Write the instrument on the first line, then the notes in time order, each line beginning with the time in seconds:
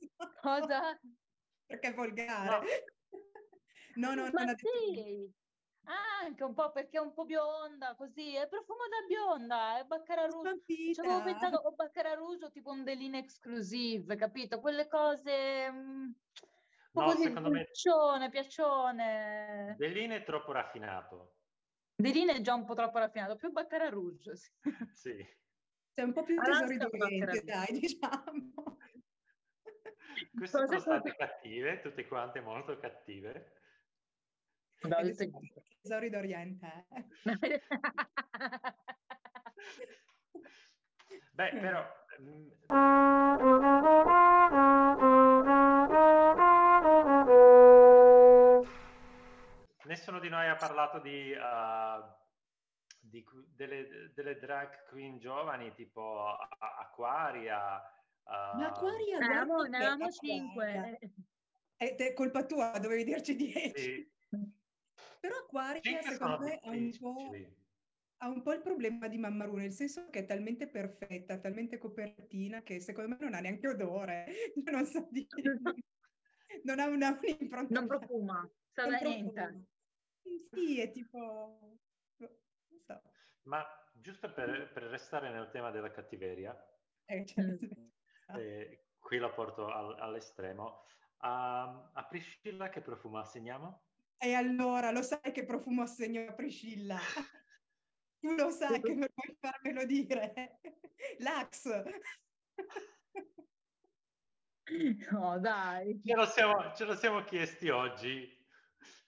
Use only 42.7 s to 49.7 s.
trombone
42.70 C#4
43.40 C4
43.60 C#4
43.82 D#4
44.07 F4
44.51 C#4
45.00 C4
45.44 C#4
45.90 D#4
46.37 F4
46.82 D#4
47.05 C#4
47.25 B3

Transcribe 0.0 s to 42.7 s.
Cosa? Perché è volgare. No, no, no. Ma sì, anche un po' perché è un po' bionda, così, è profumo da bionda, è Baccara Rouge. Ci avevo pensato o Baccara Rouge o tipo un Deline Exclusive, capito? Quelle cose... Mh, mm, No, così, secondo me... Piaccione, piaccione. Deline è troppo raffinato. Deline è già un po' troppo raffinato, più Baccara Rouge. Sì. sì. C'è un po' più tesori d'Oriente, dai, diciamo. Queste sono state cattive, tutte quante molto cattive. No, tesori d'Oriente. Beh, però mm,